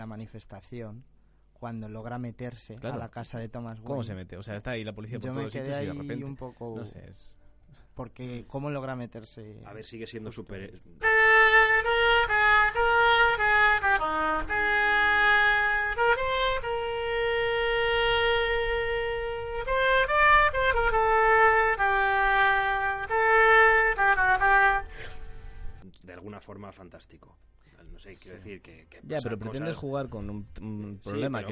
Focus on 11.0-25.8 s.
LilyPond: \new Staff \with { instrumentName = "oboe" } { \time 4/4 \tempo 4 = 139 a'2 ais'4 gis'4 | ais'4. gis'4 g'8 dis'4 | gis'2.~ gis'8 ais'8 | c''4 ais'2.~ |
ais'1 | c''4 d''4 c''8 ais'8 a'4~ | a'4 g'2. | a'2 g'8 fis'8 g'4 | }